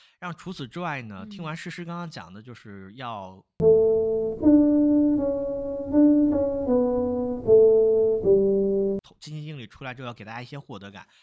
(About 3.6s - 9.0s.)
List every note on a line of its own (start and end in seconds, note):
3.60 4.37 A3
4.42 5.16 D4
5.16 5.91 C#4
5.91 6.30 D4
6.31 6.66 C#4
6.66 7.43 B3
7.45 8.22 A3
8.23 8.99 G3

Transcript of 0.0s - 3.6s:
然后除此之外呢，听完诗诗刚刚讲的，就是要